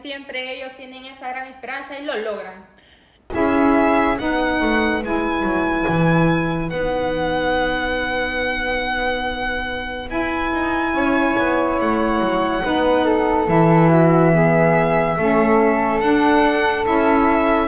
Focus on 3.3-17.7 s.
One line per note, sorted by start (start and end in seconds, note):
3.30 4.18 C#4
3.30 4.15 E4
3.30 4.17 G#4
3.30 4.18 E5
4.17 4.60 B3
4.17 5.01 D#4
4.17 10.93 B4
4.17 5.02 F#5
4.60 5.03 A3
5.02 5.42 G#3
5.02 6.70 E4
5.02 6.69 G#5
5.42 5.84 F#3
5.87 6.72 E3
6.69 10.09 B3
6.69 10.07 D#4
6.69 10.07 F#5
10.07 12.61 E4
10.07 10.51 E4
10.07 11.79 G#5
10.52 10.93 D#4
10.93 11.35 C#4
10.93 12.63 C#5
11.38 11.80 B3
11.80 12.20 A3
11.80 13.48 F#5
12.20 12.62 F#3
12.62 13.47 B3
12.62 13.46 D#4
12.62 13.04 B4
13.04 13.89 A4
13.47 15.16 E3
13.47 14.31 E4
13.47 16.00 E5
13.89 14.31 F#4
14.31 15.16 B3
14.31 15.17 G#4
15.17 16.01 A3
15.17 16.01 C#4
15.17 17.67 A4
16.00 16.85 D4
16.00 16.84 D4
16.00 16.85 F#5
16.84 17.67 C#4
16.84 17.67 E4
16.84 17.67 E5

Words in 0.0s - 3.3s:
siempre ellos tienen esa gran esperanza y lo logran.